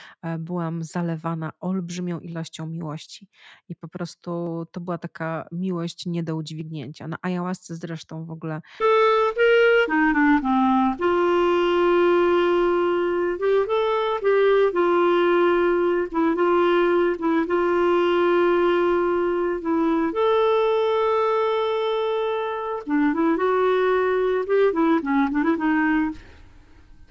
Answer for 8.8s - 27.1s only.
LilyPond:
\new Staff \with { instrumentName = "clarinet" } { \time 4/4 \tempo 4 = 111 a'4 ais'4 dis'8 d'8 c'4 | f'1~ | f'8 g'8 a'4 g'4 f'4~ | f'4. e'8 f'4. e'8 |
f'1 | e'4 a'2.~ | a'2 d'8 e'8 fis'4~ | fis'4 g'8 e'8 cis'8 d'16 e'16 dis'4 | }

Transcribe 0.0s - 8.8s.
e, byłam zalewana olbrzymią ilością miłości. I po prostu to była taka miłość nie do udźwignięcia. Na ayahuasce zresztą w ogóle